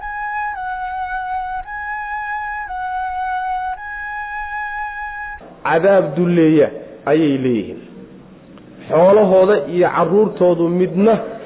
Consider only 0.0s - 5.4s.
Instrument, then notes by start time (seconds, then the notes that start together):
flute
0.00 G#5
0.54 F#5
1.64 G#5
2.67 F#5
3.75 G#5